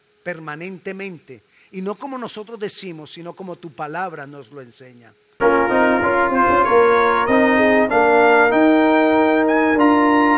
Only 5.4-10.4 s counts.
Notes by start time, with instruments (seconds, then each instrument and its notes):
5.40 tuba A#3, trombone C#4, horn F4, trumpet A#4
5.69 tuba C4, trombone D#4
6.02 tuba C#4, trombone F4
6.29 tuba C4, trumpet C5
6.49 tuba C#4
6.64 tuba A#3, horn A#4, trumpet C#5
7.26 tuba C4, trombone D#4, trumpet D#5
7.57 horn G#4
7.88 tuba A#3, trombone D4, horn A#4, trumpet F5
8.49 trombone D#4, tuba D#4, trumpet G5
9.47 trumpet G#5
9.75 tuba D4, trombone F4, trumpet A#5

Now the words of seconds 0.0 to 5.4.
permanentemente y no como nosotros decimos, sino como tu palabra nos lo enseña.